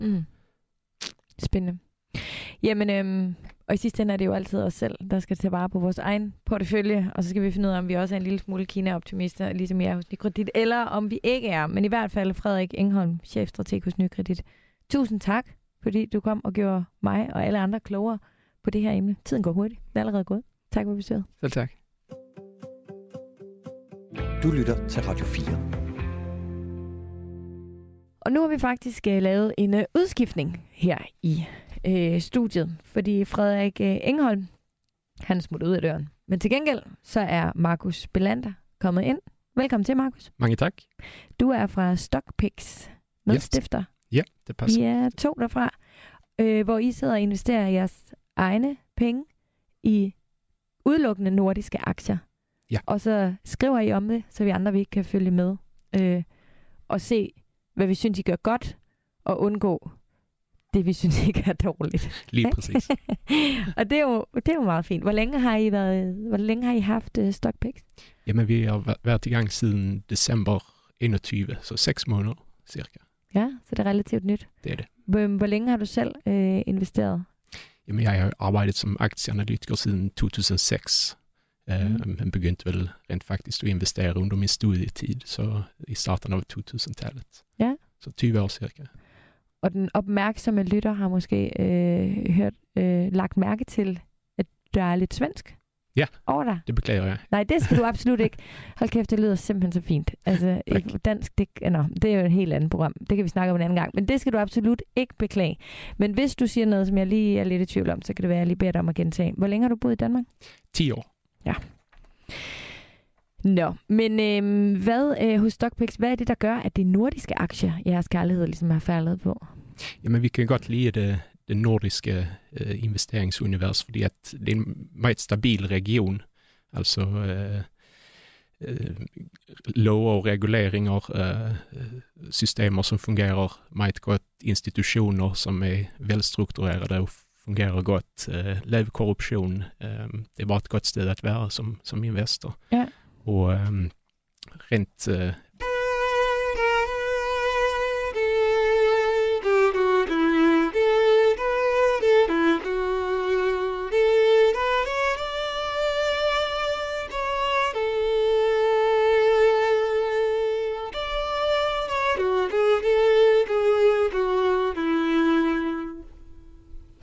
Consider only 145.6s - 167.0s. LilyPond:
\new Staff \with { instrumentName = "violin" } { \time 4/4 \tempo 4 = 94 b'4. ais'8 b'2 | a'2 g'8 fis'8 e'4 | a'4 b'4 a'8 e'8 fis'4~ | fis'4 a'4 b'8 cis''8 d''4~ |
d''2 cis''4 a'4~ | a'1 | d''4. cis''8 fis'8 gis'8 a'4 | gis'4 fis'4 e'2 | }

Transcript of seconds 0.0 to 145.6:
Mm. Spændende. Jamen, øhm, og i sidste ende er det jo altid os selv, der skal tage vare på vores egen portefølje, og så skal vi finde ud af, om vi også er en lille smule Kina-optimister, ligesom jeg er hos Nykredit, eller om vi ikke er. Men i hvert fald Frederik Engholm, chefstrateg hos Nykredit. Tusind tak, fordi du kom og gjorde mig og alle andre klogere på det her emne. Tiden går hurtigt. Det er allerede gået. Tak for besøget. Selv tak. Du lytter til Radio 4. Og nu har vi faktisk øh, lavet en øh, udskiftning her i øh, studiet, fordi Frederik øh, Engholm, han smutter ud af døren. Men til gengæld, så er Markus Belander kommet ind. Velkommen til, Markus. Mange tak. Du er fra Stockpix, medstifter. Ja, det passer. Vi er to derfra, øh, hvor I sidder og investerer jeres egne penge i udelukkende nordiske aktier. Ja. Og så skriver I om det, så vi andre vi kan følge med øh, og se, hvad vi synes, I gør godt, og undgå det, vi synes ikke er dårligt. Lige præcis. og det er, jo, det er jo meget fint. Hvor længe har I, været, hvor længe har I haft uh, Stockpix? Jamen, vi har væ- været i gang siden december 21, så seks måneder cirka. Ja, så det er relativt nyt. Det er det. Hvor, hvor længe har du selv øh, investeret? Jamen, jeg har arbejdet som aktieanalytiker siden 2006. Mm. Mm. men begyndte vel rent faktisk at investere under min studietid, så i starten av 2000-tallet. Ja. Så 20 år cirka. Og den opmærksomme lytter har måske øh, hørt, øh, lagt mærke til, at der er lidt svensk Ja. over dig. Det beklager jeg. Nej, det skal du absolut ikke. Hold kæft, det lyder simpelthen så fint. Altså, ikke, dansk, det, nå, det er jo et helt andet program. Det kan vi snakke om en anden gang. Men det skal du absolut ikke beklage. Men hvis du siger noget, som jeg lige er lidt i tvivl om, så kan det være, at jeg lige beder dig om at gentage. Hvor længe har du boet i Danmark? 10 år. Nå, men øh, hvad øh, hos Stockpix, hvad er det, der gør, at det nordiske aktier, jeres kærlighed ligesom har faldet på? Jamen, vi kan godt lide det, det nordiske øh, investeringsunivers, fordi at det er en meget stabil region. Altså øh, øh, love og reguleringer, øh, systemer som fungerer meget godt, institutioner som er velstrukturerede og fungerer godt, øh, lav korruption. Øh, det er bare et godt sted at være som, som investor. Ja. Og øh, rent øh,